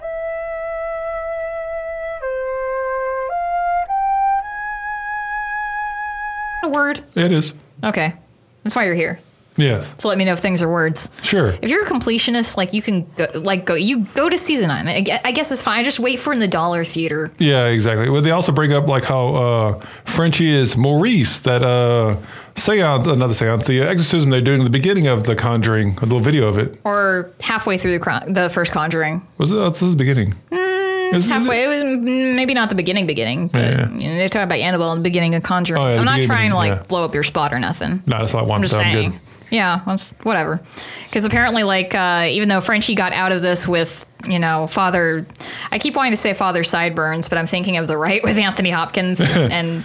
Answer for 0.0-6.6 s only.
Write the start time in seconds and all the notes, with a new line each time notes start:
0.00 E5
2.21 C5
3.29 F5
3.87 G5
4.41 G#5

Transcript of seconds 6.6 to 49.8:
a word? It is. Okay, that's why you're here Yes. to let me know if things are words. Sure. If you're a completionist, like you can go, like go, you go to season nine. I, guess it's fine. I just wait for in the dollar theater. Yeah, exactly. Well, they also bring up like how uh, Frenchie is Maurice, that uh, seance, another seance, the exorcism they're doing at the beginning of The Conjuring, a little video of it. or halfway through the the first Conjuring. Was it? This is the beginning. Is- is it- Halfway, it was mm, maybe not the beginning, beginning, but Yeah. you know, they talk about Annabelle in the beginning of Conjuring. Oh, yeah, I'm not trying to like yeah. blow up your spot or nothing. No, that's not one. I'm just so I'm saying. good. Yeah, whatever. Because apparently, like, uh, even though Frenchie got out of this with, you know, Father, I keep wanting to say Father Sideburns, but I'm thinking of the Rite with Anthony Hopkins and, and